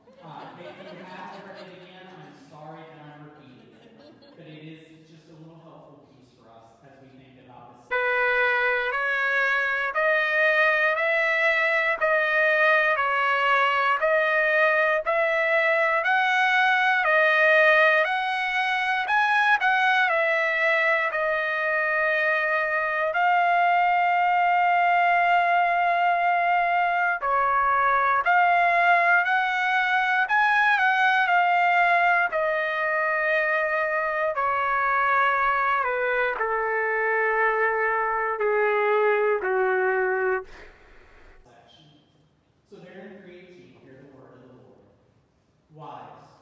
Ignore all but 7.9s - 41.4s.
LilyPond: \new Staff \with { instrumentName = "trumpet" } { \time 4/4 \tempo 4 = 59 b'4 cis''4 dis''4 e''4 | dis''4 cis''4 dis''4 e''4 | fis''4 dis''4 fis''4 gis''8 fis''8 | e''4 dis''2 f''4~ |
f''2. cis''4 | f''4 fis''4 gis''8 fis''8 f''4 | dis''2 cis''4. b'8 | a'2 gis'4 fis'4 | }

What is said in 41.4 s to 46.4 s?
section. So there in 318, hear the word of the Lord. Wives,